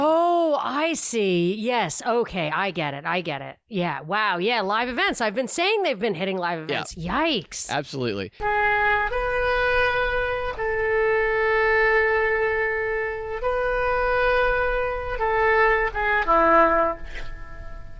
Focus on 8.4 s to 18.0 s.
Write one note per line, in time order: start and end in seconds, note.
8.40 9.11 G#4
9.11 10.54 B4
10.57 13.41 A4
13.41 15.19 B4
15.19 15.90 A4
15.94 16.26 G#4
16.26 16.97 E4